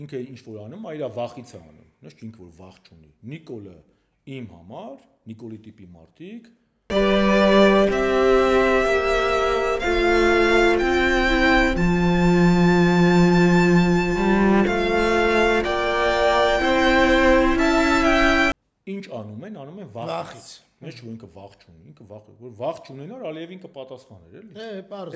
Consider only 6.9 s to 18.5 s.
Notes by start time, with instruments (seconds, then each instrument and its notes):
6.90 cello G3, viola G4, violin B4 D5
7.90 cello C4, violin C5 E5
8.85 cello A#3
9.79 cello A3, viola F4, violin F5
10.78 cello C4, violin G5
11.26 viola E4
11.74 cello F3, viola F4, violin A5
14.15 cello G3
14.66 cello A3, violin F5
15.63 cello A#3, violin D5 G5
16.58 cello C4, viola E4, violin C5
17.55 cello C#4, violin E5 A5
18.04 violin G5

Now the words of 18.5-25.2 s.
ինչ անում են, անում են վախից։ Նշ որ ինքը վախ չունի, ինքը վախ, որ վախ չունենար, Ալիևին կպատասխաներ, էլի։ Է, պարզ։